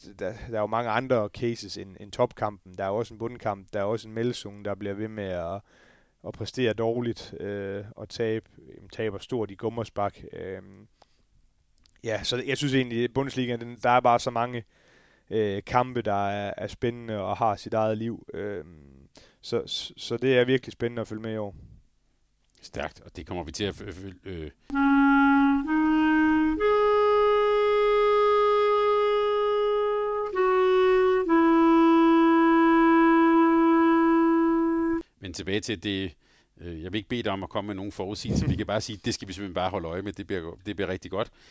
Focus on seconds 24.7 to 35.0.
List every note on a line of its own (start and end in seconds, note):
24.70 25.63 C#4
25.63 26.57 D#4
26.57 30.32 G#4
30.32 31.25 F#4
31.25 35.00 E4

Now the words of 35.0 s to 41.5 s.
vende tilbage til. Det, øh, jeg vil ikke bede dig om at komme med nogen forudsigelse. vi kan bare sige, det skal vi simpelthen bare holde øje med. Det bliver, det bliver rigtig godt.